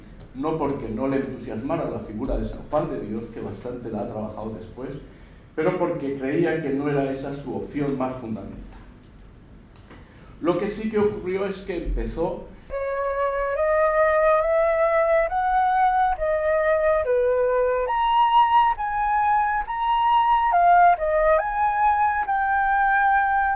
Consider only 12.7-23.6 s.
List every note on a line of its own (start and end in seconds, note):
12.70 13.55 C#5
13.55 14.41 D#5
14.41 15.28 E5
15.28 16.15 F#5
16.17 17.04 D#5
17.04 17.87 B4
17.87 18.74 A#5
18.77 19.64 G#5
19.66 20.51 A#5
20.51 20.95 F5
20.97 21.38 D#5
21.38 22.25 G#5
22.26 23.55 G5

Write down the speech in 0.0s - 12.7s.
No porque no le entusiasmara la figura de San Juan de Dios, que bastante la ha trabajado después, pero porque creía que no era esa su opción más fundamental. Lo que sí que ocurrió es que empezó